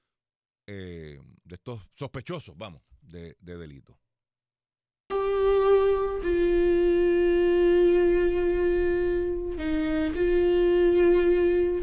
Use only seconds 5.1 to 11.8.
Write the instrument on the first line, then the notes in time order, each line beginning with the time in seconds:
viola
5.10 G4
6.22 F4
9.57 D#4
10.15 F4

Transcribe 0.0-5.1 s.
Eh, de estos sospechosos, vamos, de, de delito.